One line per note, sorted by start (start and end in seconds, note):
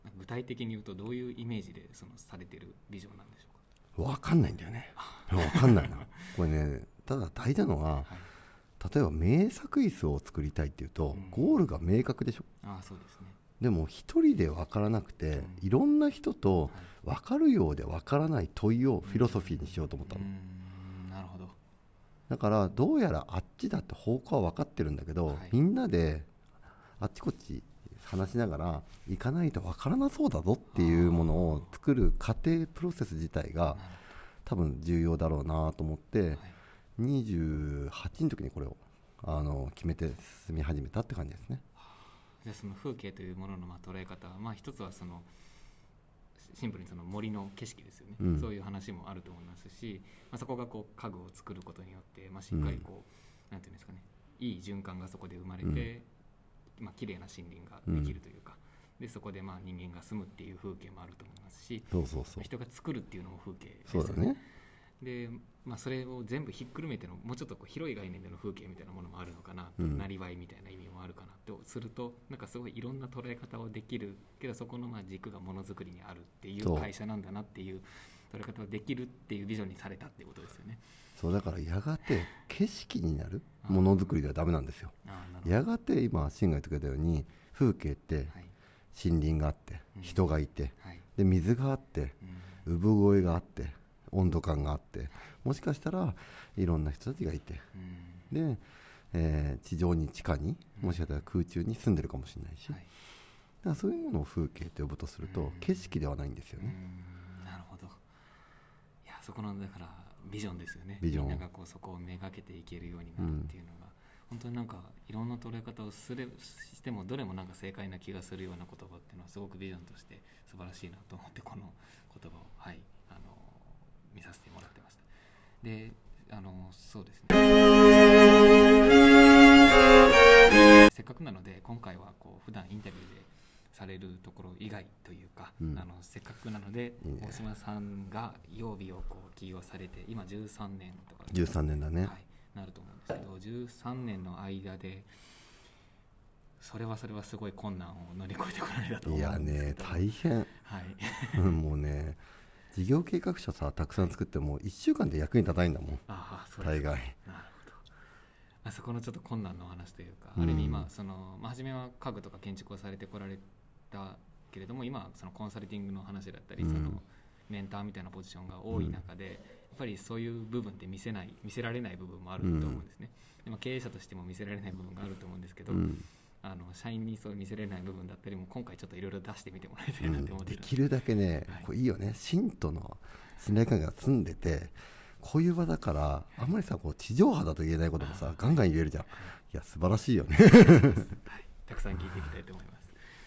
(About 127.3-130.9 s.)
127.30 128.87 G#3
127.30 128.90 C4
127.30 129.67 G#4
127.30 128.89 D#5
128.87 129.67 C#4
128.87 129.70 C#4
128.87 130.09 F5
129.67 130.10 C4
129.67 130.10 G#4
129.67 130.47 C#5
130.10 130.50 A#3
130.10 130.51 A#4
130.10 130.50 G5
130.50 130.89 G#3
130.50 130.89 D#4
130.50 130.89 C5
130.50 130.89 G#5